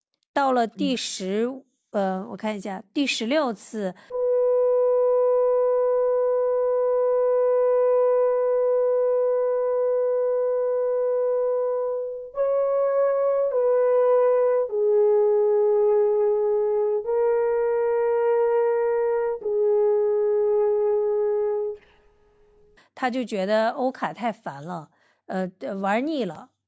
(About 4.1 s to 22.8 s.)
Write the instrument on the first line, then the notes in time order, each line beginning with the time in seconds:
horn
4.10 B4
12.34 C#5
13.51 B4
14.69 G#4
17.04 A#4
19.42 G#4